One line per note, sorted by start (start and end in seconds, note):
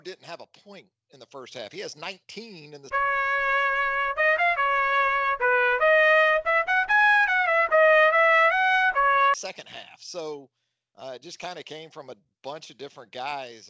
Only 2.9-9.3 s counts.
2.91 4.16 C#5
4.16 4.37 D#5
4.38 4.56 F5
4.56 5.39 C#5
5.39 5.79 B4
5.79 6.42 D#5
6.45 6.66 E5
6.67 6.87 F#5
6.88 7.27 G#5
7.27 7.47 F#5
7.47 7.67 E5
7.70 8.11 D#5
8.11 8.50 E5
8.50 8.92 F#5
8.94 9.34 C#5